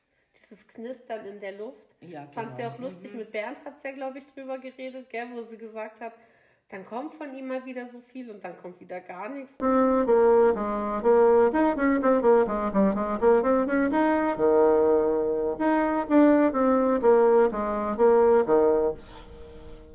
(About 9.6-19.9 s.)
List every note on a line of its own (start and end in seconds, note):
9.60 10.06 C4
10.06 10.54 A#3
10.54 11.02 G#3
11.02 11.50 A#3
11.52 11.76 D#4
11.76 12.00 C#4
12.02 12.22 C4
12.22 12.46 A#3
12.46 12.70 G#3
12.73 12.94 G3
12.94 13.18 G#3
13.20 13.42 A#3
13.42 13.66 C4
13.66 13.90 C#4
13.90 14.37 D#4
14.37 15.57 D#3
15.58 16.06 D#4
16.08 16.52 D4
16.52 17.00 C4
17.01 17.49 A#3
17.51 17.96 G#3
17.96 18.44 A#3
18.46 18.94 D#3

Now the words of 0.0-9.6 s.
dieses Knistern in der Luft. Ja, Fand sie genau. auch lustig. Mit Bernd hat sie ja, glaube ich, drüber geredet, gell, wo sie gesagt hat, dann kommt von ihm mal wieder so viel und dann kommt wieder gar nichts.